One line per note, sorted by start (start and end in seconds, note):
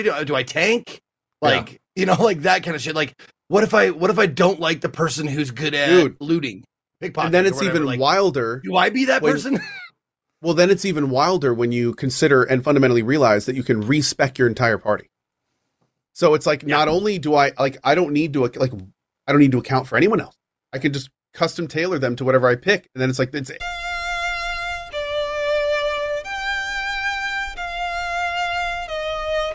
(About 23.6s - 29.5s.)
23.60 24.89 F5
24.92 26.24 D5
26.24 27.56 G5
27.56 28.87 F5
28.87 29.53 D#5